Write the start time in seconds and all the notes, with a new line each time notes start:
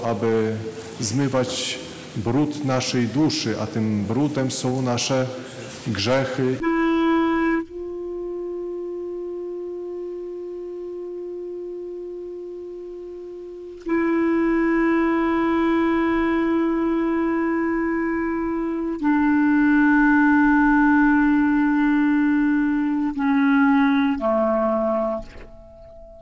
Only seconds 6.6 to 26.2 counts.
6.60 E4
7.62 F4
13.85 E4
19.00 D4
23.15 C#4
24.18 A3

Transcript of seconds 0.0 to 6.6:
aby zmywać brud naszej duszy, a tym brudem są nasze grzechy